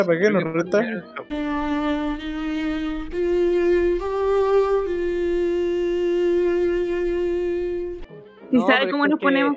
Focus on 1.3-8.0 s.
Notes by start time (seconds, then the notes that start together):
1.30 D4
2.18 D#4
3.12 F4
4.00 G4
4.86 F4